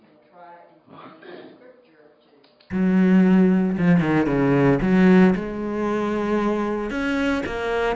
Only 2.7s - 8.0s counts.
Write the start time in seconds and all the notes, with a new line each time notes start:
2.71 F#3
3.78 F3
4.00 D#3
4.26 C#3
4.81 F#3
5.35 G#3
6.90 C#4
7.46 A#3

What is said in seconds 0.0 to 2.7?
and try and find scripture to,